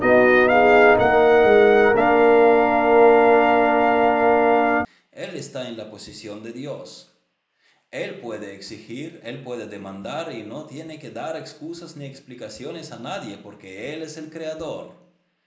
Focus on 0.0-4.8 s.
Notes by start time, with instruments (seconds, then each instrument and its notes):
0.00 tuba B3, trombone D#4, horn F#4, trumpet D#5
0.48 horn G#4, trumpet F5
0.97 tuba A#3, horn A#4, trumpet F#5
1.44 tuba G#3
1.94 tuba A#3, trombone D4, trumpet F5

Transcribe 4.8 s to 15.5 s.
Él está en la posición de Dios. Él puede exigir, Él puede demandar y no tiene que dar excusas ni explicaciones a nadie porque Él es el creador.